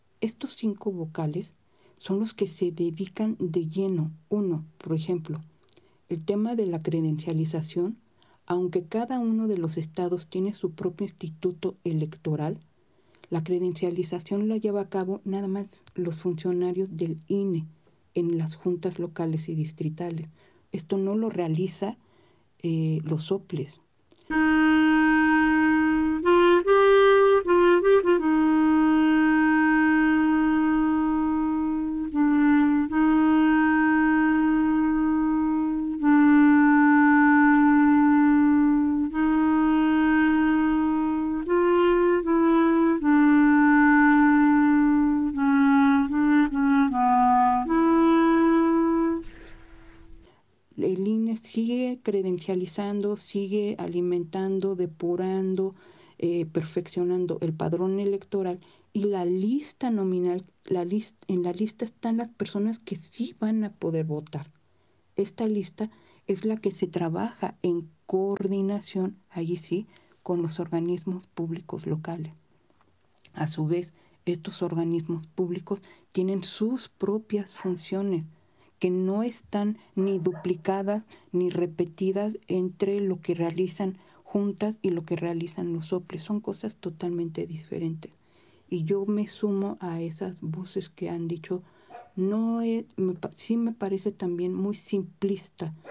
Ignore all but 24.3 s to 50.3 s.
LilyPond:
\new Staff \with { instrumentName = "clarinet" } { \time 4/4 \tempo 4 = 77 dis'2~ dis'8 f'8 g'4 | f'8 g'16 f'16 dis'2.~ | dis'2 d'4 dis'4~ | dis'2. d'4~ |
d'2. dis'4~ | dis'2 f'4 e'4 | d'2. cis'4 | d'8 cis'8 b4 e'2 | }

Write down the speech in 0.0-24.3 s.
Estos cinco vocales son los que se dedican de lleno. Uno, por ejemplo, el tema de la credencialización aunque cada uno de los estados tiene su propio instituto electoral, la credencialización la lleva a cabo nada más los funcionarios del INE en las juntas locales y distritales. Esto no lo realiza eh, los soples.